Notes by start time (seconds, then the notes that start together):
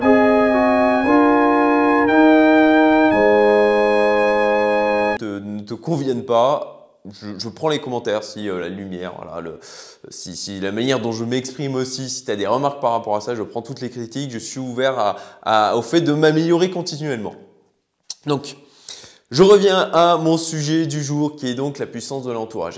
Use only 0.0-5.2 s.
0.00 C4 G#4 D#5 G#5
0.53 F#4
1.04 D4 F4 A#4
2.07 D#4 G5
3.11 G#3 C5 G#5